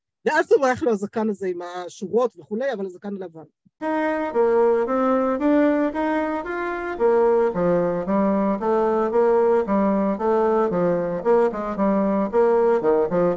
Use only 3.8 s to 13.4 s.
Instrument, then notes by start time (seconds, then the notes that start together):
bassoon
3.81 D#4
4.33 A#3
4.86 C4
5.39 D4
5.93 D#4
6.44 F4
6.98 A#3
7.54 F3
8.06 G3
8.59 A3
9.11 A#3
9.66 G3
10.18 A3
10.70 F3
11.23 A#3
11.51 G#3
11.76 G3
12.31 A#3
12.81 D#3
13.10 F3